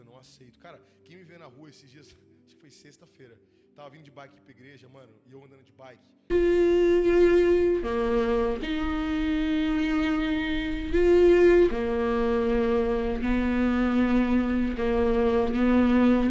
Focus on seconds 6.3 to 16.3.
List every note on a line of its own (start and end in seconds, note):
6.30 7.83 F4
7.83 8.60 A#3
8.62 10.92 D#4
10.92 11.69 F4
11.71 13.22 A#3
13.22 14.76 B3
14.77 15.54 A#3
15.54 16.30 B3